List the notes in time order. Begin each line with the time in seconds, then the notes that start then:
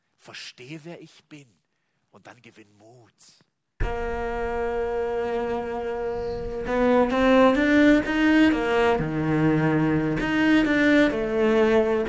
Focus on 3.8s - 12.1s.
3.82 A#3
6.66 B3
7.10 C4
7.55 D4
8.05 D#4
8.52 A#3
8.99 D#3
10.20 D#4
10.65 D4
11.11 A3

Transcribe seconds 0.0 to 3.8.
Verstehe, wer ich bin. Und dann gewinn Mut.